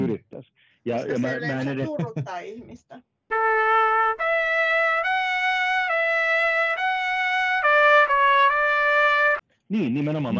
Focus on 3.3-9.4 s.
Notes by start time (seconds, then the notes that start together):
3.30 A4
4.19 E5
5.04 F#5
5.89 E5
6.77 F#5
7.62 D5
8.07 C#5
8.49 D5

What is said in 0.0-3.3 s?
yrittäisi. Ja, Koska ja se mä, mä en edes... turruttaa ihmistä.